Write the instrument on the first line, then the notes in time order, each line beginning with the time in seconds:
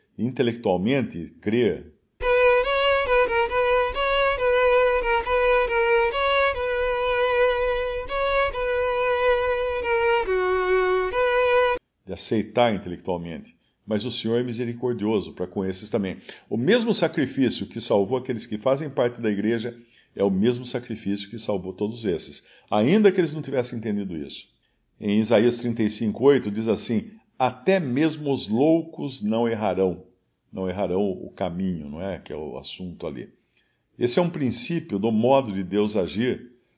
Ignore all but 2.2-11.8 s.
violin
2.21 B4
2.63 C#5
3.06 B4
3.27 A#4
3.49 B4
3.94 C#5
4.37 B4
5.01 A#4
5.25 B4
5.67 A#4
6.12 C#5
6.53 B4
8.08 C#5
8.52 B4
9.82 A#4
10.26 F#4
11.11 B4